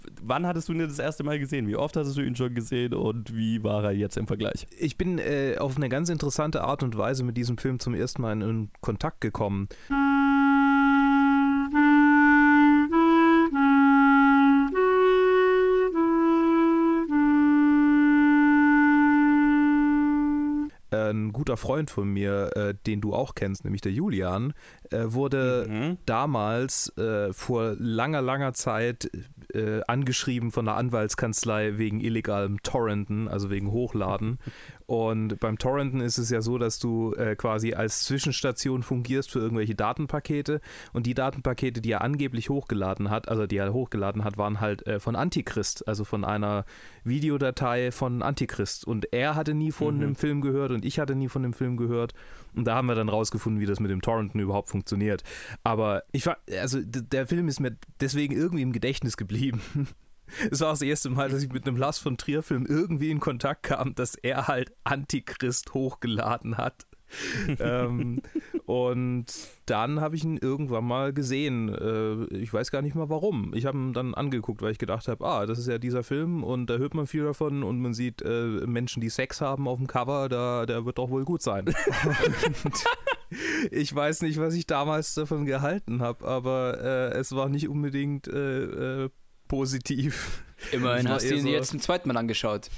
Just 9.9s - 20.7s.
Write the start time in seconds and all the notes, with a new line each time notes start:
9.90 C#4
11.71 D4
12.88 E4
13.50 C#4
14.71 F#4
15.91 E4
17.06 D4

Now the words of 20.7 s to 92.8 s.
Ein guter Freund von mir, äh, den du auch kennst, nämlich der Julian, äh, wurde Mhm. damals äh, vor langer, langer Zeit äh, angeschrieben von der Anwaltskanzlei wegen illegalem Torrenten, also wegen Hochladen. Und beim Torrenten ist es ja so, dass du äh, quasi als Zwischenstation fungierst für irgendwelche Datenpakete. Und die Datenpakete, die er angeblich hochgeladen hat, also die er hochgeladen hat, waren halt äh, von Antichrist, also von einer Videodatei von Antichrist. Und er hatte nie von Mhm. dem Film gehört und ich hatte nie von dem Film gehört. Und da haben wir dann rausgefunden, wie das mit dem Torrenten überhaupt funktioniert. Aber ich war, also der Film ist mir deswegen irgendwie im Gedächtnis geblieben. Es war auch das erste Mal, dass ich mit einem Lars von Trier-Film irgendwie in Kontakt kam, dass er halt Antichrist hochgeladen hat. ähm, und dann habe ich ihn irgendwann mal gesehen. Äh, ich weiß gar nicht mal warum. Ich habe ihn dann angeguckt, weil ich gedacht habe, ah, das ist ja dieser Film und da hört man viel davon und man sieht äh, Menschen, die Sex haben auf dem Cover, da, der wird doch wohl gut sein. ich weiß nicht, was ich damals davon gehalten habe, aber äh, es war nicht unbedingt äh, äh, positiv. Immerhin hast du ihn so- jetzt zum zweiten Mal angeschaut.